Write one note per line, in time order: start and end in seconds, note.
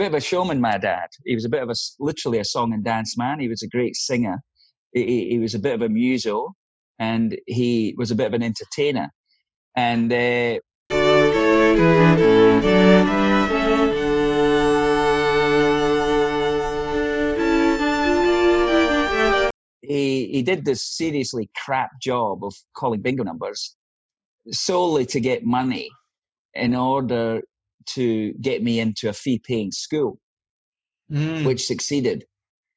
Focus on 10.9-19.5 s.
10.90 11.34 D3
10.90 11.32 F#4
10.90 11.74 A4
10.90 11.32 D5
11.32 11.78 A3
11.32 11.97 E4
11.32 11.76 C#5
11.74 12.22 E3
11.74 12.17 G#4
11.74 12.15 B4
11.97 12.18 D4
12.15 12.63 C#4
12.15 12.61 E4
12.15 12.59 A4
12.22 12.63 A2
12.61 13.06 F#3
12.61 13.49 D4
12.61 13.05 A4
12.61 13.05 D5
13.06 13.47 G3
13.06 13.48 B4
13.06 13.93 E5
13.47 13.90 A3
13.47 13.90 C#4
13.47 18.23 A4
13.90 16.92 D3
13.90 17.35 D4
13.90 17.37 F#5
16.92 17.35 D4
17.36 17.79 C#4
17.36 17.78 E4
17.36 18.66 A5
17.78 18.00 D4
17.78 18.23 D4
18.05 18.69 F4
18.24 19.11 A#3
18.24 19.10 D5
18.66 18.88 E4
18.66 19.51 G5
18.88 19.07 D4
19.07 19.31 A3
19.07 19.50 G4
19.07 19.32 E5
19.31 19.51 A#3
19.31 19.51 D5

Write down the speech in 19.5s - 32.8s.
he, he did this seriously crap job of calling bingo numbers solely to get money in order to get me into a fee paying school, mm. which succeeded.